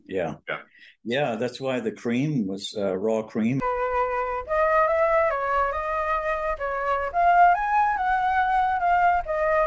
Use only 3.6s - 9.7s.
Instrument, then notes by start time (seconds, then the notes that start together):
flute
3.60 B4
4.46 D#5
4.87 E5
5.30 C#5
5.71 D#5
6.58 C#5
7.12 F5
7.54 G#5
7.96 F#5
8.79 F5
9.25 D#5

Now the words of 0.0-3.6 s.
Yeah. Yeah. Yeah. That's why the cream was uh, raw cream.